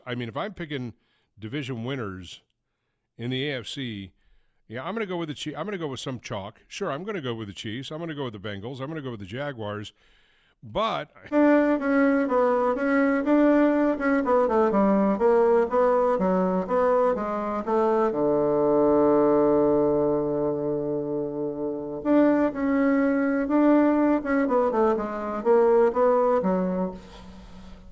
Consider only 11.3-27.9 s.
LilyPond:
\new Staff \with { instrumentName = "bassoon" } { \time 4/4 \tempo 4 = 123 d'4 cis'4 b4 cis'4 | d'4. cis'8 b8 a8 g4 | ais4 b4 fis4 b4 | gis4 a4 d2~ |
d1~ | d2 d'4 cis'4~ | cis'4 d'4. cis'8 b8 a8 | gis4 ais4 b4 fis4 | }